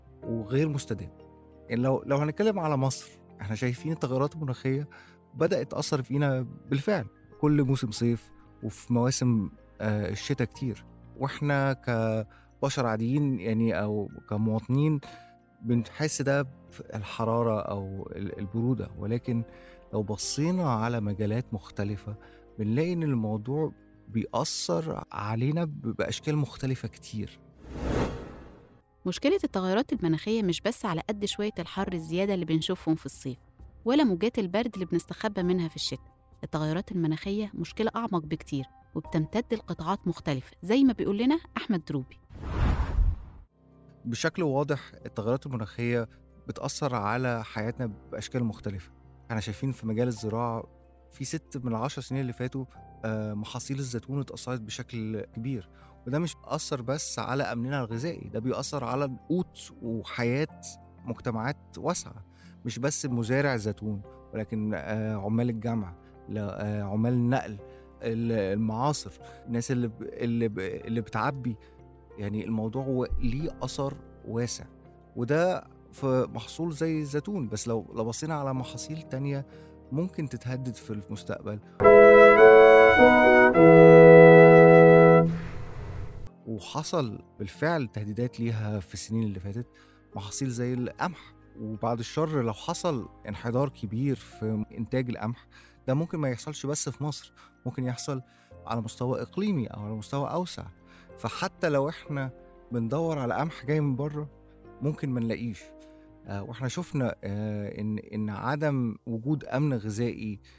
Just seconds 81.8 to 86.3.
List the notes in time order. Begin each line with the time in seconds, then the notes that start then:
81.80 G#3 E4 B4 E5
82.36 A3 C#5 F#5
82.97 B3 D#4 B4
83.24 F#4
83.52 E3 B3 G#4 E5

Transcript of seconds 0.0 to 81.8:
وغير مستدام. يعني لو لو هنتكلم على مصر إحنا شايفين التغيرات المناخية بدأت تأثر فينا بالفعل كل موسم صيف وفي مواسم آه الشتاء كتير. وإحنا كبشر عاديين يعني أو كمواطنين بنحس ده في الحرارة أو البرودة. ولكن لو بصينا على مجالات مختلفة بنلاقي إن الموضوع بيأثر علينا بأشكال مختلفة كتير. مشكلة التغيرات المناخية مش بس على قد شوية الحر الزيادة اللي بنشوفهم في الصيف ولا موجات البرد اللي بنستخبى منها في الشتاء. التغيرات المناخية مشكلة أعمق بكتير وبتمتد لقطاعات مختلفة زي ما بيقول لنا أحمد دروبي. بشكل واضح التغيرات المناخية بتأثر على حياتنا بأشكال مختلفة إحنا شايفين في مجال الزراعة في ست من العشر سنين اللي فاتوا آه، محاصيل الزيتون اتأثرت بشكل كبير وده مش بيأثر بس على أمننا الغذائي ده بيأثر على القوت وحياة مجتمعات واسعة مش بس مزارع الزيتون ولكن آه، عمال الجمع لا، آه، عمال النقل ال- المعاصر الناس اللي. اللي بتعبي يعني الموضوع ليه أثر واسع وده في محصول زي الزيتون بس لو لو بصينا على محاصيل تانية ممكن تتهدد في المستقبل